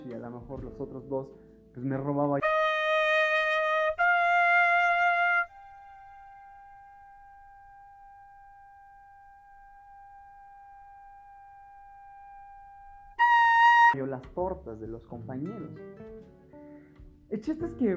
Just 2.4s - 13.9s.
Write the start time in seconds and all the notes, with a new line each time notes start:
2.41 D#5
3.98 F5
5.47 G5
13.18 A#5